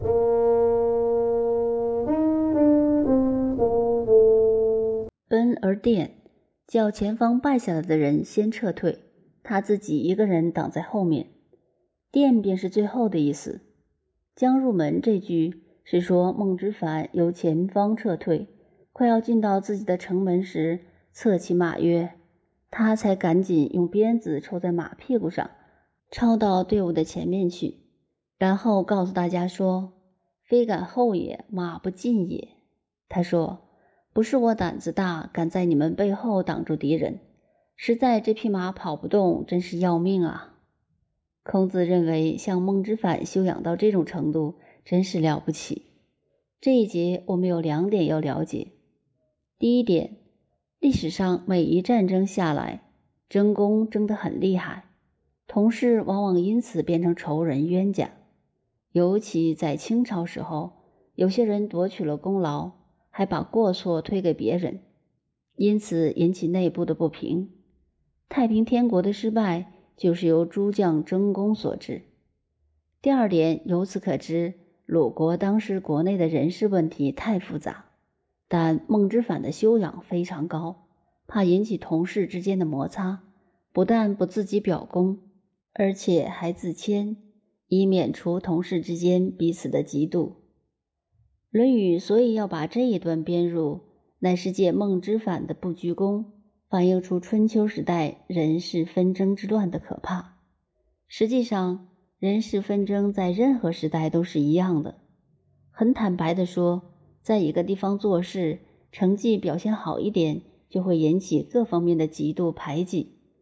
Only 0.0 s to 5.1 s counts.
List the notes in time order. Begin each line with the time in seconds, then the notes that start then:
0.02 A#3
2.06 D#4
2.53 D4
3.05 C4
3.58 A#3
4.05 A3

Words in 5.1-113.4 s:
奔而殿，叫前方败下来的人先撤退，他自己一个人挡在后面。殿便是最后的意思。将入门这句是说孟之反由前方撤退，快要进到自己的城门时，策其马曰，他才赶紧用鞭子抽在马屁股上。抄到队伍的前面去，然后告诉大家说：“非敢后也，马不进也。”他说：“不是我胆子大，敢在你们背后挡住敌人，实在这匹马跑不动，真是要命啊！”孔子认为，像孟之反修养到这种程度，真是了不起。这一节我们有两点要了解：第一点，历史上每一战争下来，争功争得很厉害。同事往往因此变成仇人冤家，尤其在清朝时候，有些人夺取了功劳，还把过错推给别人，因此引起内部的不平。太平天国的失败就是由诸将争功所致。第二点，由此可知，鲁国当时国内的人事问题太复杂，但孟之反的修养非常高，怕引起同事之间的摩擦，不但不自己表功。而且还自谦，以免除同事之间彼此的嫉妒。《论语》所以要把这一段编入，乃是借孟之反的不居功，反映出春秋时代人事纷争之乱的可怕。实际上，人事纷争在任何时代都是一样的。很坦白地说，在一个地方做事，成绩表现好一点，就会引起各方面的嫉妒排挤；